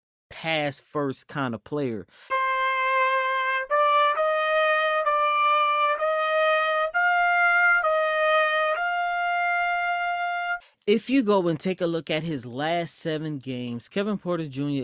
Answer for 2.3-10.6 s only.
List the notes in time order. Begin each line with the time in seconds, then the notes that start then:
2.30 C5
3.69 D5
4.16 D#5
5.04 D5
5.98 D#5
6.93 F5
7.83 D#5
8.75 F5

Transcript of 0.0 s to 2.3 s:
pass first kind of player.